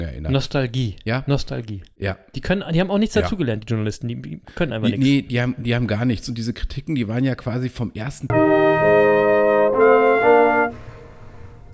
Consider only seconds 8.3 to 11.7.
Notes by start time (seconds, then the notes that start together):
8.30 D#3 D#4 G4 D#5
8.80 G#3 C5
9.74 A3 C4 F5
10.22 A#3 D4 A#4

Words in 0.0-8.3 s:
erinnert. Nostalgie. Ja. Nostalgie. ja. Die können, die haben auch nichts Ja. dazugelernt, die Journalisten. Die, können einfach nichts. nee, die haben, die haben gar nichts. Und diese Kritiken, die waren ja quasi vom ersten